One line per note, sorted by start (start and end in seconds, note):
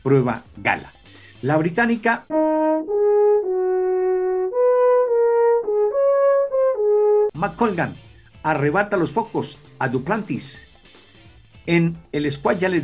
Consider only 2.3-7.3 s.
2.30 2.86 D#4
2.87 3.42 G#4
3.42 4.51 F#4
4.51 5.07 B4
5.07 5.62 A#4
5.64 5.91 G#4
5.91 6.46 C#5
6.50 6.74 C5
6.74 7.29 G#4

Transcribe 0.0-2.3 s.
prueba gala. La británica